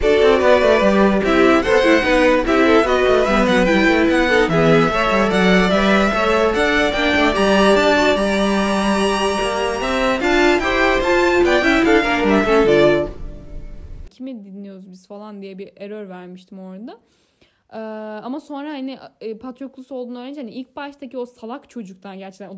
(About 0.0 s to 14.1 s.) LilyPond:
<<
  \new Staff \with { instrumentName = "violin" } { \time 4/4 \tempo 4 = 147 d''2. e''4 | fis''2 e''4 dis''4 | e''8 fis''8 g''4 fis''4 e''4~ | e''4 fis''4 e''2 |
fis''4 g''4 ais''4 a''4 | ais''1~ | ais''4 a''4 g''4 a''4 | g''4 f''4 e''4 d''4 | }
  \new Staff \with { instrumentName = "violin" } { \time 4/4 a'4 b'2 g'4 | c''4 b'4 g'8 a'8 b'4~ | b'2~ b'8 a'8 gis'4 | cis''4 d''2 cis''4 |
d''1~ | d''1 | e''4 f''4 c''2 | d''8 e''8 a'8 ais'4 a'4. | }
  \new Staff \with { instrumentName = "viola" } { \time 4/4 fis'2 g'4 e'4 | a'8 e'8 dis'4 e'4 fis'4 | b4 e'4. dis'8 b4 | a'2 b'4 a'4~ |
a'4 d'4 g'4. fis'8 | g'1~ | g'4 f'4 g'4 f'4~ | f'8 e'4 d'4 cis'8 f'4 | }
  \new Staff \with { instrumentName = "cello" } { \time 4/4 d'8 c'8 b8 a8 g4 c'4 | b8 a8 b4 c'4 b8 a8 | g8 fis8 g8 a8 b4 e4 | a8 g8 fis4 g4 a4 |
d'4 ais8 a8 g4 d'4 | g2. ais4 | c'4 d'4 e'4 f'4 | b8 cis'8 d'8 ais8 g8 a8 d4 | }
>>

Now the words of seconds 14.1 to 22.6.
kimi dinliyoruz biz falan diye bir error vermiştim orada. E, ama sonra hani e, Patroklus olduğunu öğrenince hani ilk baştaki o salak çocuktan gerçekten o